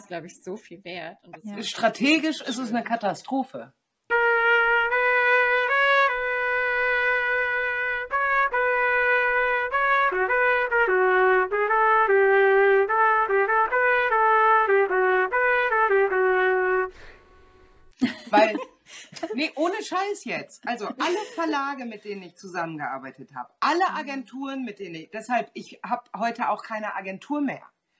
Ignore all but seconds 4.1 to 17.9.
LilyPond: \new Staff \with { instrumentName = "trumpet" } { \time 4/4 \tempo 4 = 150 ais'2 b'2 | cis''4 b'2.~ | b'2 cis''4 b'4~ | b'2 cis''4 fis'8 b'8~ |
b'8 ais'8 fis'4. gis'8 a'4 | g'2 a'4 g'8 a'8 | b'4 a'4. g'8 fis'4 | b'4 a'8 g'8 fis'2 | }